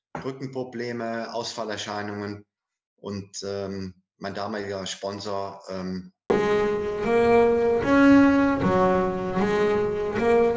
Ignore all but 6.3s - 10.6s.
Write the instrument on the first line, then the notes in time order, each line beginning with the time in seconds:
double bass
6.30 G#3
7.04 A#3
7.83 C#4
8.62 F#3
9.40 G#3
10.18 A#3